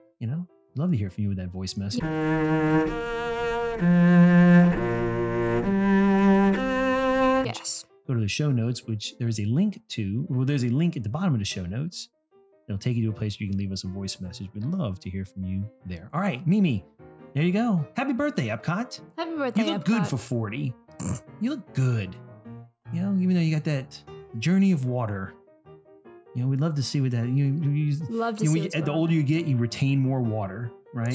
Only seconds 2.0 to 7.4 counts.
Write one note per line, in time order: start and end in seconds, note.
2.01 2.87 D#3
2.87 3.78 A#3
3.80 4.71 F3
4.75 5.63 A#2
5.63 6.54 G3
6.56 7.45 C4